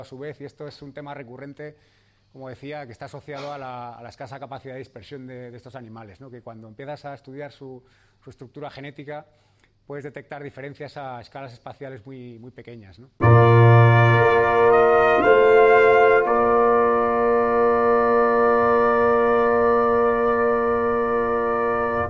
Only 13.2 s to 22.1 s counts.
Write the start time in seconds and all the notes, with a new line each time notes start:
13.20 A#2 F4 A#4 D5
14.20 A#3
14.71 D#5
15.21 A3 C5 F5
16.24 A#3 A#4 D5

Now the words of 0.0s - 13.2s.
su vez y esto es un tema recurrente como decía, que está asociado a la, escasa capacidad de dispersión de, estos animales, que cuando empiezas a estudiar su, estructura genética puedes detectar diferencias a escalas espaciales muy, pequeñas,